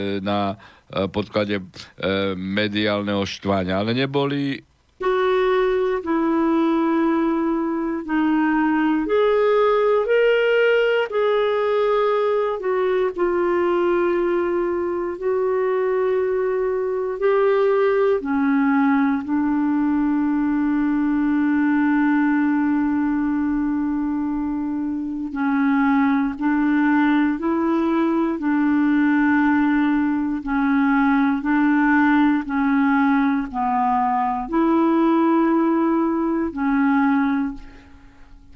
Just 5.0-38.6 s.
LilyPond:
\new Staff \with { instrumentName = "clarinet" } { \time 4/4 \tempo 4 = 59 fis'4 e'2 dis'4 | gis'4 ais'4 gis'4. fis'8 | f'2 fis'2 | g'4 cis'4 d'2~ |
d'1 | cis'4 d'4 e'4 d'4~ | d'4 cis'4 d'4 cis'4 | b4 e'2 cis'4 | }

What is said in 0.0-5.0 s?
na e, podklade e, mediálneho štvania. Ale neboli